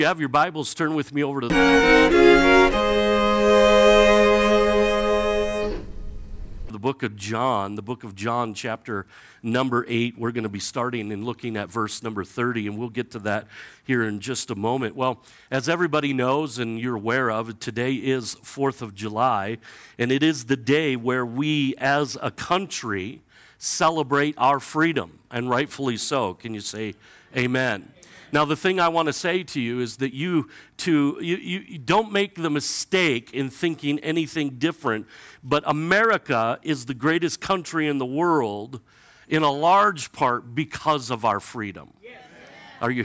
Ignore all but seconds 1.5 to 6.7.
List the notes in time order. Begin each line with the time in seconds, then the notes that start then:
1.50 A#3 C#4 A#4 F#5
1.82 C4 D#4
2.09 C#4 F4 G#4 F5
2.40 F#4 A#4
2.70 G#3 G#4 C5 D#5